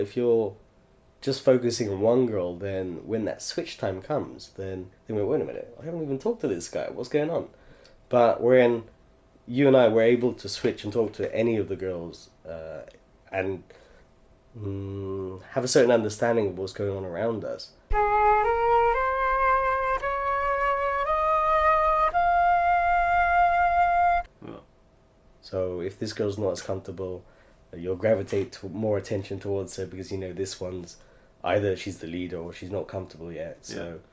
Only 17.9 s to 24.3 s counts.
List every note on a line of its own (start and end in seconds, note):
17.92 18.44 G#4
18.44 18.93 A#4
18.93 19.99 C5
20.01 21.05 C#5
21.05 22.10 D#5
22.12 24.23 F5